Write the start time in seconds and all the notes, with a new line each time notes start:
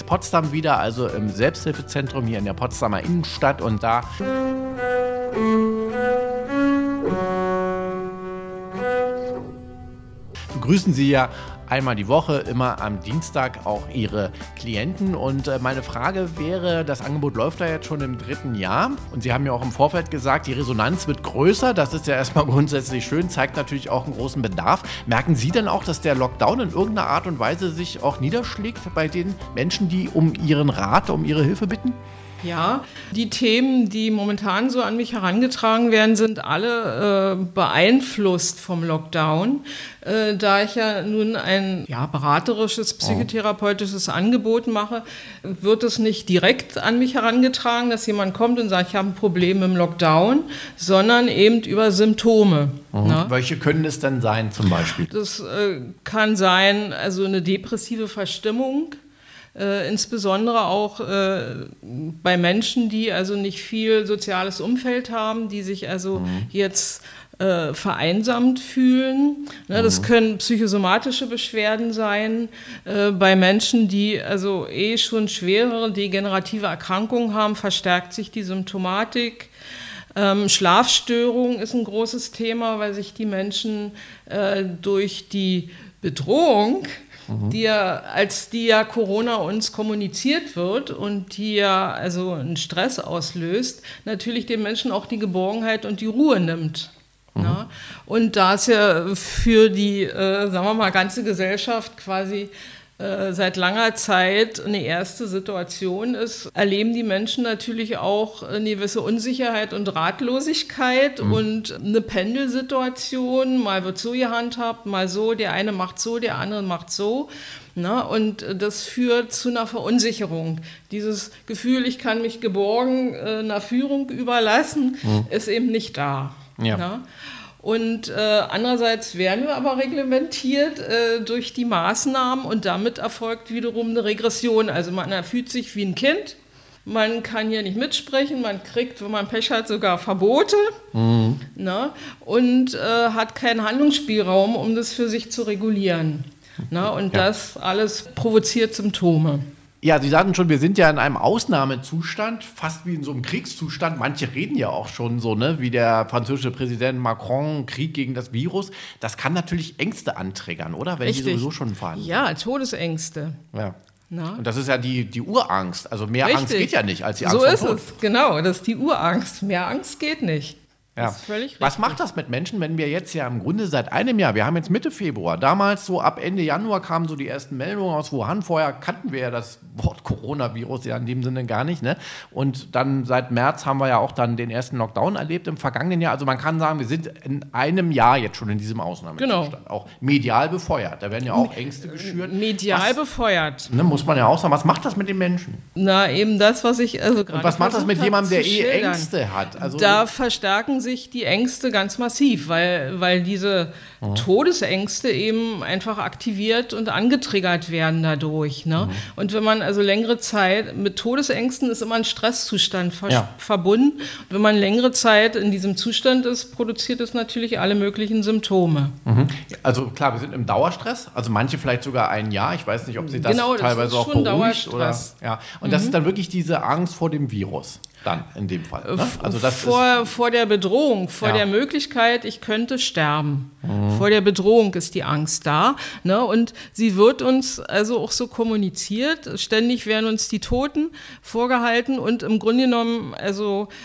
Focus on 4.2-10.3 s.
4.20 C4
4.77 B3
5.35 A3
5.91 B3
6.47 C#4
7.08 F#3
8.78 B3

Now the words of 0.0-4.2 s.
Potsdam wieder, also im Selbsthilfezentrum hier in der Potsdamer Innenstadt und da